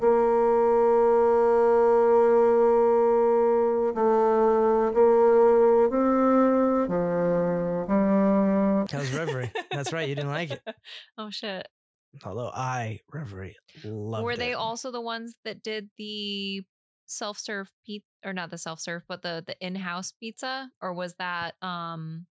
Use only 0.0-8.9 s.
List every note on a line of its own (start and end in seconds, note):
0.00 3.93 A#3
3.94 4.92 A3
4.93 5.89 A#3
5.89 6.88 C4
6.88 7.86 F3
7.87 8.85 G3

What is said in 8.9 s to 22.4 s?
that was Reverie. That's right. You didn't like it. oh shit. Although I Reverie loved Were they it. also the ones that did the self-serve pizza, or not the self-serve, but the the in-house pizza, or was that um